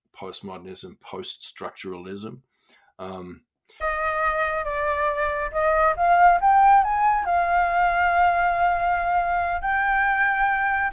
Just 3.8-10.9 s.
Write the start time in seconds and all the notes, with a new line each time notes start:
3.80 D#5
4.64 D5
5.51 D#5
5.96 F5
6.41 G5
6.83 G#5
7.25 F5
9.61 G5